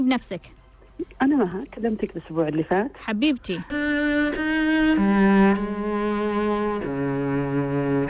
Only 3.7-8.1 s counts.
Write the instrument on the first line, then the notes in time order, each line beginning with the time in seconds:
cello
3.70 D4
4.35 D#4
4.97 G3
5.56 G#3
6.84 C#3